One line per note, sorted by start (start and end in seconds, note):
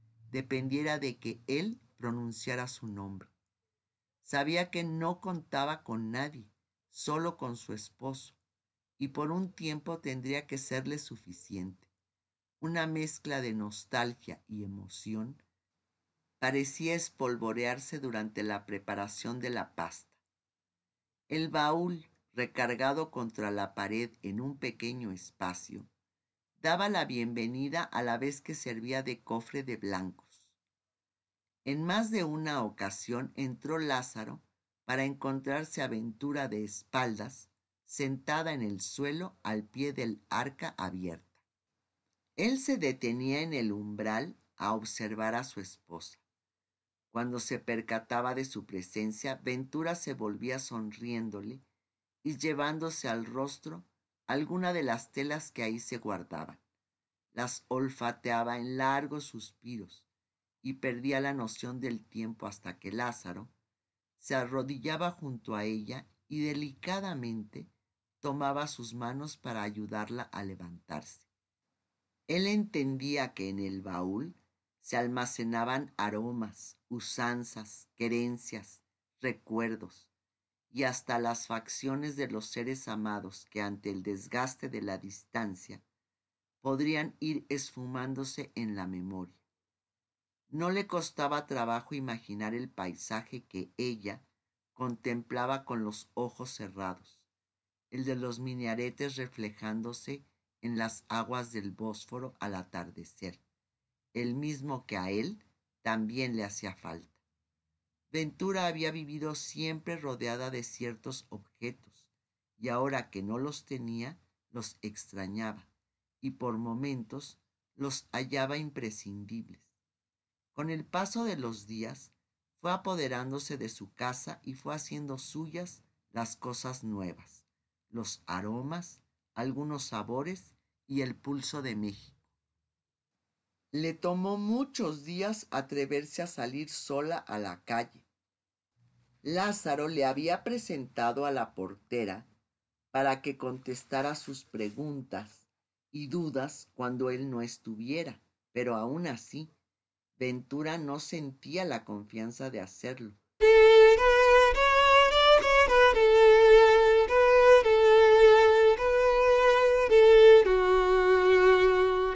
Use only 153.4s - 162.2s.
153.41 153.97 A4
153.97 154.53 B4
154.54 155.11 C#5
155.11 155.39 D5
155.42 155.67 C#5
155.67 155.93 B4
155.93 157.07 A4
157.08 157.63 B4
157.63 158.76 A4
158.77 159.89 B4
159.89 160.45 A4
160.45 162.15 F#4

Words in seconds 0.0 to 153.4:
dependiera de que él pronunciara su nombre. Sabía que no contaba con nadie, solo con su esposo, y por un tiempo tendría que serle suficiente. Una mezcla de nostalgia y emoción parecía espolvorearse durante la preparación de la pasta. El baúl, recargado contra la pared en un pequeño espacio, daba la bienvenida a la vez que servía de cofre de blancos. En más de una ocasión entró Lázaro para encontrarse aventura de espaldas, sentada en el suelo al pie del arca abierta. Él se detenía en el umbral a observar a su esposa. Cuando se percataba de su presencia, Ventura se volvía sonriéndole y llevándose al rostro alguna de las telas que ahí se guardaban. Las olfateaba en largos suspiros y perdía la noción del tiempo hasta que Lázaro se arrodillaba junto a ella y delicadamente tomaba sus manos para ayudarla a levantarse. Él entendía que en el baúl se almacenaban aromas, usanzas, querencias, recuerdos y hasta las facciones de los seres amados que ante el desgaste de la distancia podrían ir esfumándose en la memoria. No le costaba trabajo imaginar el paisaje que ella contemplaba con los ojos cerrados, el de los minaretes reflejándose en las aguas del Bósforo al atardecer el mismo que a él también le hacía falta. Ventura había vivido siempre rodeada de ciertos objetos, y ahora que no los tenía, los extrañaba, y por momentos los hallaba imprescindibles. Con el paso de los días, fue apoderándose de su casa y fue haciendo suyas las cosas nuevas, los aromas, algunos sabores y el pulso de México. Le tomó muchos días atreverse a salir sola a la calle. Lázaro le había presentado a la portera para que contestara sus preguntas y dudas cuando él no estuviera, pero aún así, Ventura no sentía la confianza de hacerlo,